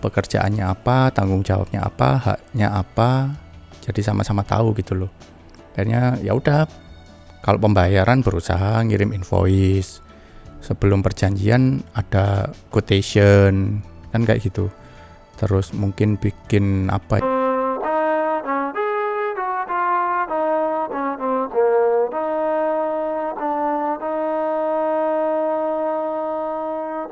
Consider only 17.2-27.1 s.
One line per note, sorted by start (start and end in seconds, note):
17.20 17.80 C4
17.84 18.44 D#4
18.44 18.74 C#4
18.74 19.36 G#4
19.36 19.67 F#4
19.67 20.28 F4
20.28 20.90 D#4
20.91 21.18 C#4
21.18 21.49 C4
21.53 22.11 A#3
22.11 23.35 D#4
23.39 24.00 D4
24.00 27.09 D#4